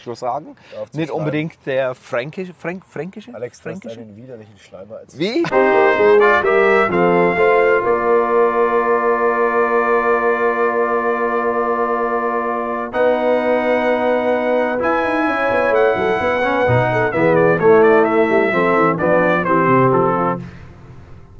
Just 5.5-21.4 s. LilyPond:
<<
  \new Staff \with { instrumentName = "trumpet" } { \time 4/4 \tempo 4 = 129 c''4. d''8 e''4 f''4~ | f''4 d''2.~ | d''1~ | d''1 |
fis''1 | gis''2 fis''2~ | fis''4 e''8 d''8 cis''8 d''8 e''4~ | e''4 d''4 c''4 a'4 | }
  \new Staff \with { instrumentName = "horn" } { \time 4/4 g'4 gis'4 ais'4 a'4 | c''4 ais'2.~ | ais'1~ | ais'1 |
b'1~ | b'4 cis''4. a'8 b'4~ | b'8 a'8 gis'4 e'2 | a'4 d'4 g'4. f'8 | }
  \new Staff \with { instrumentName = "trombone" } { \time 4/4 dis'4. f'8 g'4 c'4 | f'1~ | f'1~ | f'1 |
dis'1 | e'2.~ e'8 cis'8 | dis'4 b4 a2 | c'4 b4 c'2 | }
  \new Staff \with { instrumentName = "tuba" } { \time 4/4 c'8 ais8 gis4 g4 f4 | a4 ais2.~ | ais1~ | ais1 |
b1 | e'8 dis'8 cis'8 b8 a8 fis8 b4 | b,4 e4 a4. g8 | f8 e8 f4 e8 c8 f4 | }
>>